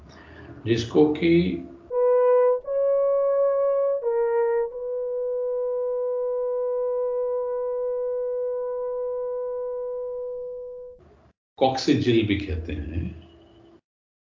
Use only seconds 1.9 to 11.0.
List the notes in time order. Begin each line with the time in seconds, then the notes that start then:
1.90 B4
2.64 C#5
4.02 A#4
4.71 B4